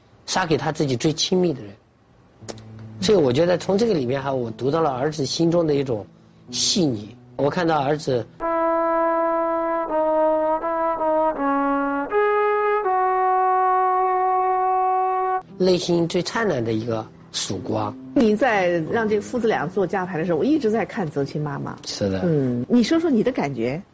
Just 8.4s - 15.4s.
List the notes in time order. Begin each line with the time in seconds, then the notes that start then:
8.40 E4
9.88 D#4
10.61 E4
10.98 D#4
11.35 C#4
12.10 G#4
12.83 F#4